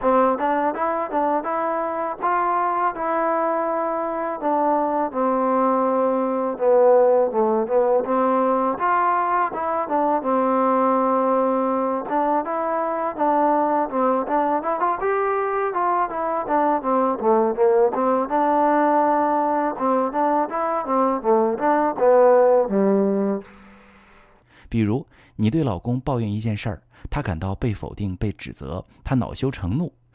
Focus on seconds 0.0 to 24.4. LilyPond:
\new Staff \with { instrumentName = "trombone" } { \time 4/4 \tempo 4 = 82 c'8 d'8 e'8 d'8 e'4 f'4 | e'2 d'4 c'4~ | c'4 b4 a8 b8 c'4 | f'4 e'8 d'8 c'2~ |
c'8 d'8 e'4 d'4 c'8 d'8 | e'16 f'16 g'4 f'8 e'8 d'8 c'8 a8 | ais8 c'8 d'2 c'8 d'8 | e'8 c'8 a8 d'8 b4 g4 | }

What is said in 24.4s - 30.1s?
比如，你对老公抱怨一件事儿，他感到被否定、被指责，他恼羞成怒，